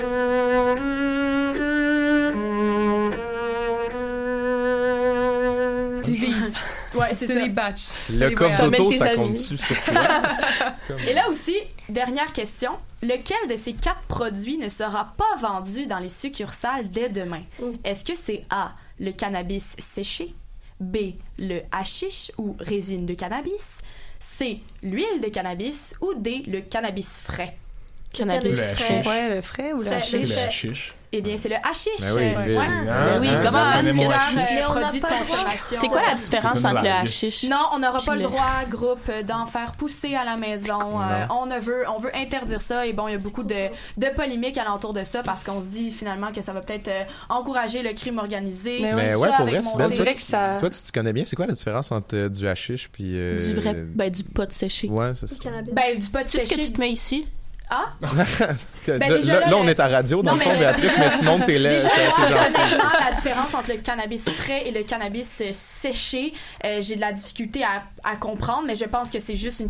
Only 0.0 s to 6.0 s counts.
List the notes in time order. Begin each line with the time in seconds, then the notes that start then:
0.00 B3
0.77 C#4
1.57 D4
2.33 G#3
3.14 A#3
3.91 B3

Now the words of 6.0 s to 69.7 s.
divises. Ouais, c'est ça. des batchs. Tu Le coffre d'auto, ça amis. compte-tu sur toi? Et là aussi, dernière question. Lequel de ces quatre produits ne sera pas vendu dans les succursales dès demain? Est-ce que c'est A, le cannabis séché? B, le hashish ou résine de cannabis? C, l'huile de cannabis? Ou D, le cannabis frais? Cannabis Le frais. Ouais, le frais ou le Frais, hashish? Eh bien, c'est le hashish. Ben oui, ouais. Ah, oui, ah, comment ça, on produits de consommation. C'est quoi la différence C'est entre le hashish? Non, on n'aura pas le droit, groupe, d'en faire pousser à la maison. Euh, on ne veut, on veut interdire ça. Et bon, il y a beaucoup de, de polémiques alentour de ça parce qu'on se dit finalement que ça va peut-être euh, encourager le crime organisé. Mais Mais ouais, ça pour vrai, thé. toi, ça- toi, tu te connais bien. C'est quoi la différence entre euh, du hashish puis... Du vrai, ben, du pot séché. Ouais, c'est ça. Ben, du pot C'est ce que séché. tu te mets ici? Ah? là, Ben, déjà, là, là, là, on est à radio, dans Non, le fond, mais- Béatrice, mais tu montes tes lèvres. Déjà, tes moi, gencives. honnêtement, la différence entre le cannabis frais et le cannabis euh, séché, euh, j'ai de la difficulté à, à comprendre, mais je pense que c'est juste une